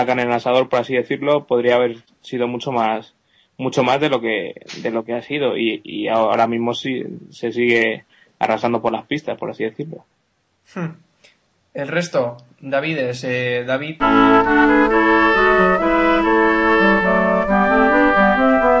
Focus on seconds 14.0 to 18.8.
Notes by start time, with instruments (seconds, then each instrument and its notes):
14.00 bassoon A2, clarinet C#4, oboe E4, flute A4
14.44 bassoon A3, clarinet D4, oboe F#4
14.66 oboe G#4, flute B4
14.89 clarinet E4, oboe A4, flute C#5
15.33 bassoon G#3, clarinet F#4, flute D#5
15.57 bassoon F#3
15.78 bassoon G#3, clarinet E4, oboe B4, flute E5
16.22 bassoon A3, oboe A4, flute C#5
16.79 bassoon G3
17.01 bassoon F#3, clarinet A3, flute D5
17.46 bassoon G3, clarinet B3, oboe G4
17.68 bassoon A3, clarinet C4
17.89 bassoon B3, clarinet D4
18.15 bassoon G3, clarinet B3
18.36 bassoon C4, clarinet C4, flute E5
18.60 clarinet B3, bassoon B3